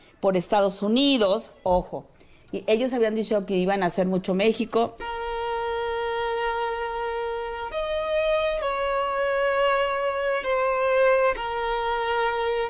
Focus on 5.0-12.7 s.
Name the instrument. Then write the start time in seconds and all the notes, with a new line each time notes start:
violin
5.00 A#4
7.71 D#5
8.61 C#5
10.43 C5
11.36 A#4